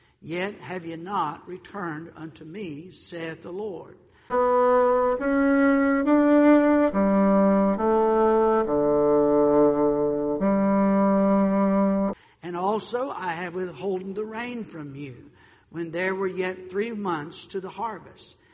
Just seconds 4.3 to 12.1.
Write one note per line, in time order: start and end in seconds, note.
4.30 5.17 B3
5.19 6.04 C#4
6.04 6.91 D4
6.92 7.77 G3
7.77 8.64 A3
8.66 10.39 D3
10.39 12.13 G3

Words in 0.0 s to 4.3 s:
Yet have ye not returned unto me, saith the Lord.